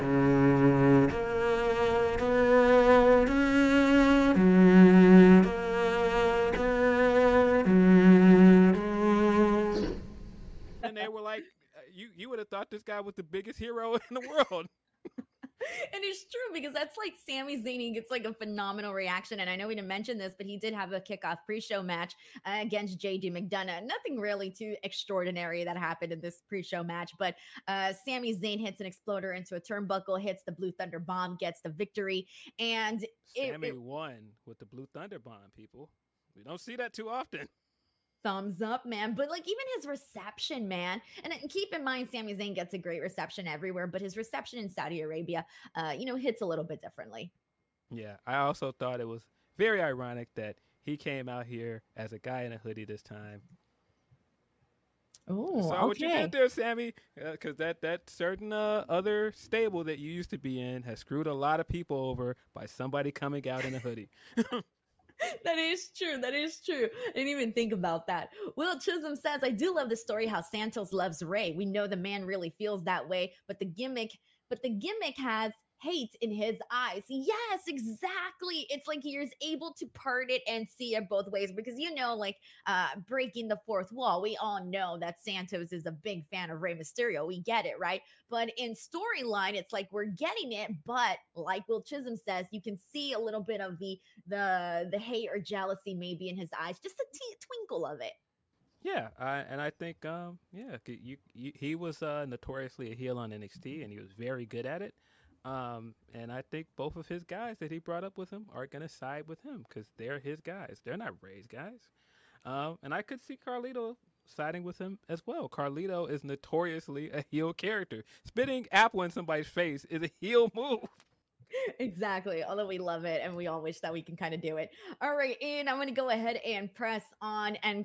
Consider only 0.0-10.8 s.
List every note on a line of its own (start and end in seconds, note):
0.00 1.09 C#3
1.10 2.19 A#3
2.19 3.27 B3
3.27 4.35 C#4
4.35 5.43 F#3
5.43 6.53 A#3
6.56 7.64 B3
7.64 8.73 F#3
8.73 9.82 G#3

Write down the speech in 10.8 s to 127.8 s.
and they were like, uh, "You you would have thought this guy was the biggest hero in the world." and it's true because that's like Sami Zayn gets like a phenomenal reaction. And I know we didn't mention this, but he did have a kickoff pre-show match uh, against JD McDonagh. Nothing really too extraordinary that happened in this pre-show match, but uh, Sami Zayn hits an exploder into a turnbuckle, hits the Blue Thunder Bomb, gets the victory, and Sammy it, it, won with the Blue Thunder Bomb. People, we don't see that too often thumbs up, man. But like even his reception, man. And, keep in mind, Sami Zayn gets a great reception everywhere, but his reception in Saudi Arabia, uh, you know, hits a little bit differently. Yeah, I also thought it was very ironic that he came out here as a guy in a hoodie this time. Oh, saw okay. what you did there, Sami? Because uh, that that certain uh, other stable that you used to be in has screwed a lot of people over by somebody coming out in a hoodie. that is true. That is true. I didn't even think about that. Will Chisholm says, I do love the story how Santos loves Rey. We know the man really feels that way, but the gimmick, but the gimmick has hate in his eyes. Yes, exactly. It's like he is able to part it and see it both ways because you know, like uh breaking the fourth wall. We all know that Santos is a big fan of Rey Mysterio. We get it, right? But in storyline, it's like we're getting it, but like Will Chisholm says, you can see a little bit of the the the hate or jealousy maybe in his eyes, just a t- twinkle of it. Yeah, I, and I think um, yeah, you, you, he was uh, notoriously a heel on NXT, and he was very good at it. Um, and I think both of his guys that he brought up with him are going to side with him because they're his guys. They're not Rey's guys. Um, and I could see Carlito siding with him as well. Carlito is notoriously a heel character. Spitting apple in somebody's face is a heel move. Exactly. Although we love it and we all wish that we can kind of do it. All right. And I'm going to go ahead and press on and